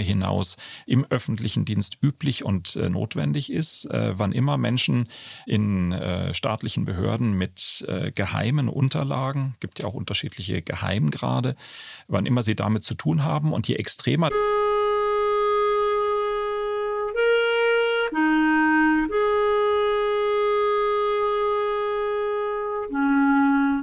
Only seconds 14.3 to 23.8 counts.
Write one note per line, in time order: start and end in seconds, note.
14.30 17.14 G#4
17.14 18.09 A#4
18.12 19.07 D#4
19.08 22.89 G#4
22.89 23.83 C#4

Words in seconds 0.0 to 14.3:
hinaus im öffentlichen Dienst üblich und äh, notwendig ist. Äh, wann immer Menschen in äh, staatlichen Behörden mit äh, Geheim geheimen Unterlagen, gibt ja auch unterschiedliche Geheimgrade, wann immer sie damit zu tun haben. Und je extremer